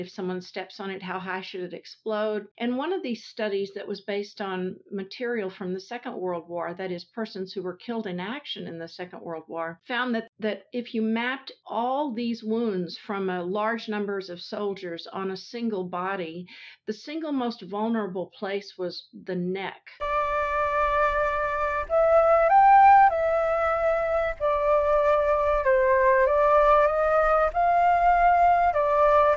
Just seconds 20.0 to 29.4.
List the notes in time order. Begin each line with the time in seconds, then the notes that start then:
20.00 D5
21.88 E5
22.49 G5
23.09 E5
24.39 D5
25.64 C5
26.26 D5
26.87 D#5
27.53 F5
28.73 D5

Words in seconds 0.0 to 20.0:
if someone steps on it, how high should it explode? And one of these studies that was based on material from the Second World War, that is, persons who were killed in action in the Second World War, found that that if you mapped all these wounds from a large numbers of soldiers on a single body, the single most vulnerable place was the neck.